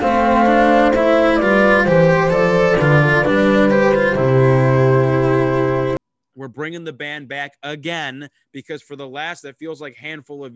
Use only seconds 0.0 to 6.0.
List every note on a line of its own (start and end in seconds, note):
0.00 1.39 A3
0.00 0.46 C4
0.00 1.39 C5
0.00 0.92 F5
0.46 0.92 D4
0.94 1.42 E4
0.94 1.36 E5
1.36 1.85 G3
1.36 1.87 F4
1.36 1.85 B4
1.36 1.82 D5
1.84 2.30 E3
1.84 2.30 G4
1.84 2.30 C5
1.84 2.78 C5
2.30 2.76 F3
2.30 2.76 A4
2.30 3.69 D5
2.78 3.24 D3
2.78 3.24 F4
2.78 3.01 B4
3.01 3.22 A4
3.22 4.15 G3
3.22 3.70 D4
3.22 4.14 B4
3.69 3.93 G4
3.69 5.97 C5
3.94 4.15 F4
4.15 5.97 C3
4.15 5.97 E4
4.15 5.97 G4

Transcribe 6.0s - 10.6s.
we're bringing the band back again because for the last that feels like handful of